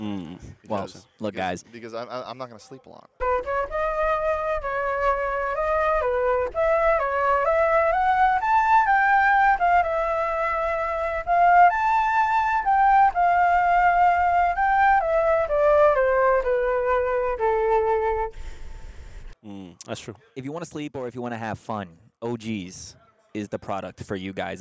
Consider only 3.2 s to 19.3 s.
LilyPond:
\new Staff \with { instrumentName = "flute" } { \time 4/4 \tempo 4 = 127 b'8 cis''8 dis''2 cis''4~ | cis''4 dis''4 b'4 e''4 | cis''4 e''4 fis''4 a''4 | g''4. f''8 e''2~ |
e''4 f''4 a''2 | g''4 f''2. | g''4 e''4 d''4 c''4 | b'2 a'2 | }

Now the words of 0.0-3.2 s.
Well, Because- look, because- guys. Because I'm, I'm not gonna sleep a lot.